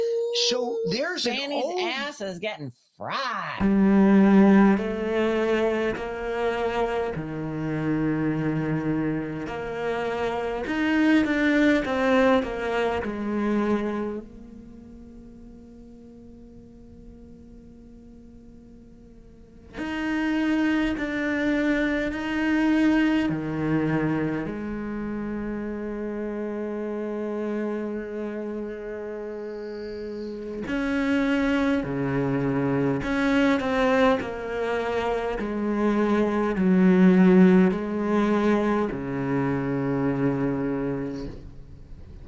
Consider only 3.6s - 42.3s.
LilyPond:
\new Staff \with { instrumentName = "cello" } { \time 4/4 \tempo 4 = 51 g4 a4 ais4 dis4~ | dis4 ais4 dis'8 d'8 c'8 ais8 | gis4 ais2.~ | ais4.~ ais16 dis'4 d'4 dis'16~ |
dis'8. dis4 gis2~ gis16~ | gis2. cis'4 | cis4 cis'8 c'8 ais4 gis4 | fis4 gis4 cis2 | }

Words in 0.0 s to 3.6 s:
so there's an Fani's old- ass is getting fried.